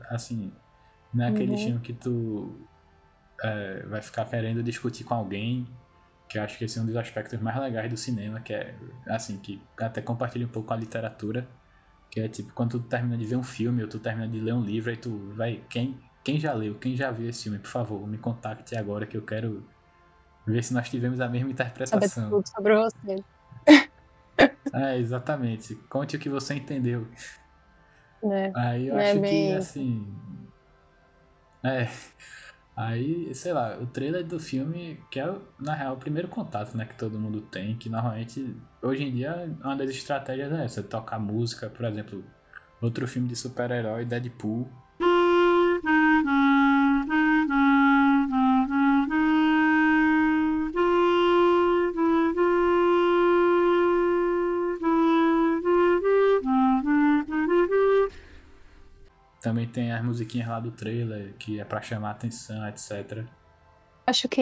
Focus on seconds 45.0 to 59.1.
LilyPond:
\new Staff \with { instrumentName = "clarinet" } { \time 4/4 \tempo 4 = 147 f'2 dis'4 cis'4~ | cis'4 dis'4 cis'2 | c'4 cis'4 dis'2~ | dis'2 f'2~ |
f'4 e'4 f'2~ | f'1 | e'2 f'4 g'4 | c'4 d'4 dis'8 f'8 g'4 | }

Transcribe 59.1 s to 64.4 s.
também tem as musiquinhas lá do trailer, que é para chamar atenção, etc. Acho que...